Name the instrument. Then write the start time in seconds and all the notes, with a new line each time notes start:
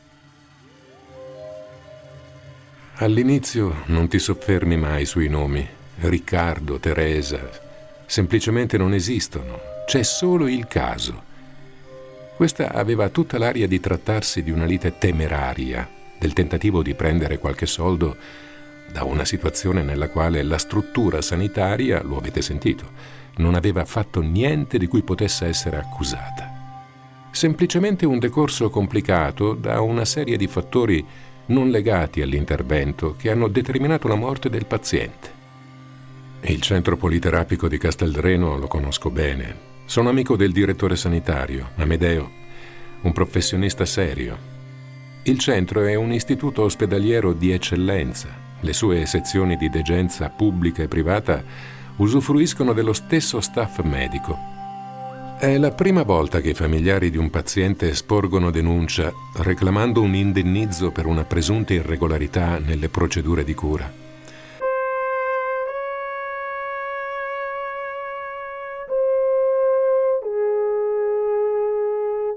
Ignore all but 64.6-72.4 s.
horn
64.60 C5
65.66 C#5
68.88 C5
70.22 G#4